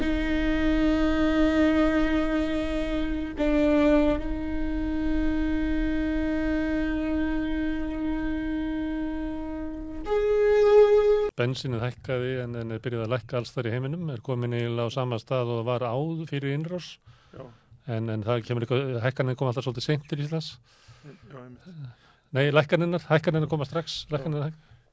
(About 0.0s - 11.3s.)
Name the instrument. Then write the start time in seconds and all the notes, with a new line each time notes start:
viola
0.00 D#4
3.37 D4
4.18 D#4
10.05 G#4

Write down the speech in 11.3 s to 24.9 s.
Bensinið hækkaði en, en er byrjað að lækka alls þar í heiminum, er komin eiginlega á sama stað og var áður fyrir innrás, Já, en, en það kemur eitthvað, hækkanir kom alltaf svolítið seint til Íslands. já, einmitt. Nei, lækkaninnar, hækkaninnar koma strax, lækkaninnar hækka.